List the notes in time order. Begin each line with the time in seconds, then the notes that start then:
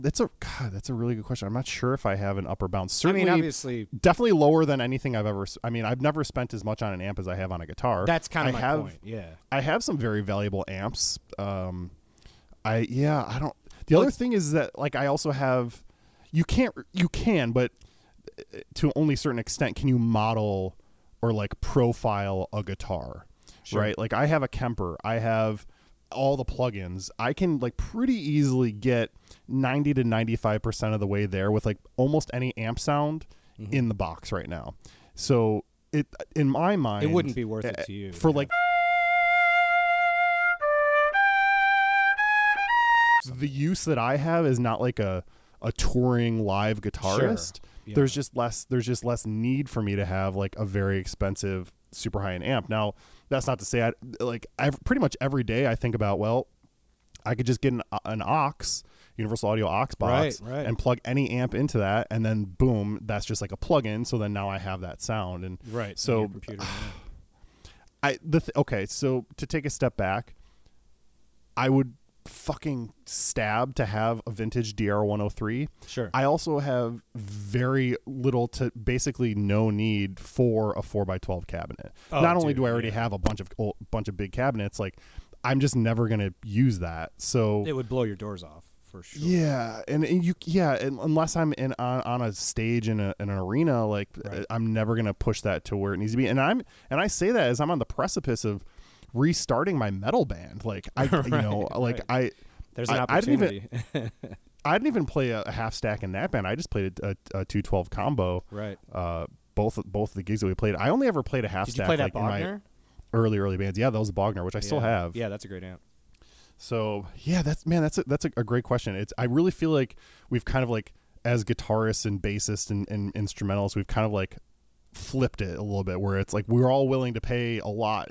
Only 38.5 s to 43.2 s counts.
38.50 F5
40.60 D5
41.13 G5
42.16 G#5
42.56 G5
42.68 A#5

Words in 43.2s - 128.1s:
the use that I have is not like a a touring live guitarist. Yeah. There's just less there's just less need for me to have like a very expensive super high end amp. Now, that's not to say I like I've pretty much every day I think about well, I could just get an, uh, an OX, Universal Audio OX box, Right, right. and plug any amp into that, and then boom, that's just like a plug-in. So then now I have that sound, and Right. So computer. yeah. I the th- okay, so to take a step back, I would fucking stab to have a vintage DR103. Sure. I also have very little to basically no need for a 4x12 cabinet. Oh, Not only dude, do I already yeah. have a bunch of old, bunch of big cabinets, like I'm just never going to use that. So it would blow your doors off. for sure. Yeah, and, and you yeah, and unless I'm in on, on a stage in, a, in an arena, like Right. I'm never gonna push that to where it needs to be. And I'm and I say that as I'm on the precipice of restarting my metal band. Like I, you know, like right. I. There's an I- I didn't even- opportunity. I didn't even play a, a half stack in that band. I just played a, a, two twelve combo. right. Uh, both both of the gigs that we played. I only ever played a half Did you stack play that like Bogner? Early early bands. Yeah, that was Bogner, which I still Yeah. have. Yeah, that's a great amp. So yeah, that's man, that's a, that's a, a great question. It's I really feel like we've kind of like as guitarists and bassists and, and instrumentalists, we've kind of like flipped it a little bit where it's like we're all willing to pay a lot